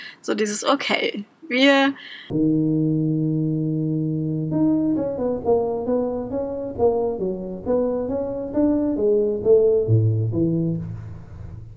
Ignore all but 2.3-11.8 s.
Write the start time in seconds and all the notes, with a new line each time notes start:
2.30 D#3
4.51 D#4
4.95 C#4
5.18 B3
5.44 A#3
5.86 B3
6.30 C#4
6.78 A#3
7.18 F#3
7.66 B3
8.08 C#4
8.53 D4
8.96 G#3
9.43 A3
9.87 A2
10.32 E3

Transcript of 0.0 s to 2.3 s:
so dieses, okay, wir